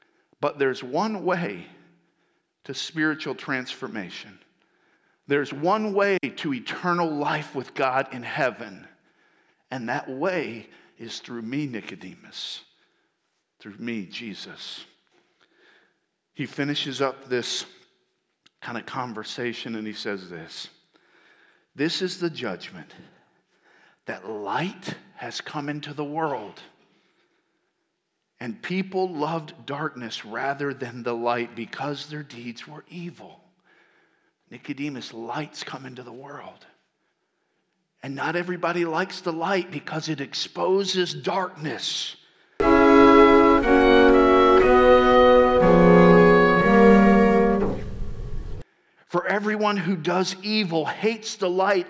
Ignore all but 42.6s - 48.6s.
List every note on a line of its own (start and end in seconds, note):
42.60 43.61 C#4
42.60 43.60 E4
42.60 43.61 G#4
42.60 43.61 E5
43.61 44.61 A#3
43.61 44.61 C#4
43.61 45.62 F#4
43.61 44.12 F#5
44.12 44.61 E5
44.61 45.61 B3
44.61 46.60 B3
44.61 45.60 D#5
45.60 46.61 F3
45.60 46.59 G#4
45.60 47.60 C#5
46.59 47.62 G3
46.59 47.60 A#3
46.59 47.59 A#4